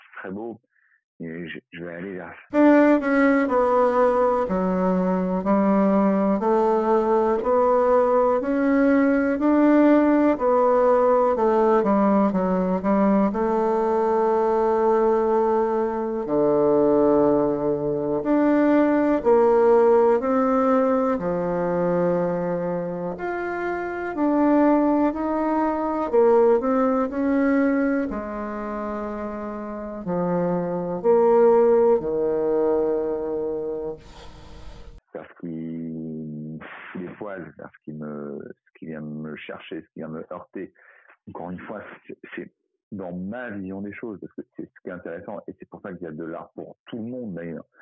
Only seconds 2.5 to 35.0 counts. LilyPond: \new Staff \with { instrumentName = "bassoon" } { \time 4/4 \tempo 4 = 61 d'8 cis'8 b4 fis4 g4 | a4 b4 cis'4 d'4 | b4 a8 g8 fis8 g8 a4~ | a2 d2 |
d'4 ais4 c'4 f4~ | f4 f'4 d'4 dis'4 | ais8 c'8 cis'4 gis2 | f4 ais4 dis2 | }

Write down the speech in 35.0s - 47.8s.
ce qui les poils, ce qui me, ce qui vient me chercher, ce qui vient me heurter. Encore une fois, c'est dans ma vision des choses, parce que c'est ce qui est intéressant, et c'est pour ça qu'il y a de l'art pour tout le monde d'ailleurs,